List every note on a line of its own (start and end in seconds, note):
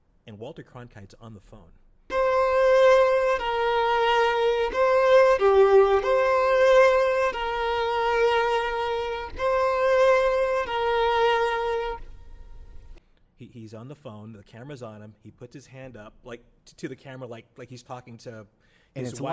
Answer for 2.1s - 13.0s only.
2.10 3.39 C5
3.39 4.70 A#4
4.73 5.38 C5
5.38 6.03 G4
6.03 7.32 C5
7.32 9.30 A#4
9.37 10.66 C5
10.66 11.98 A#4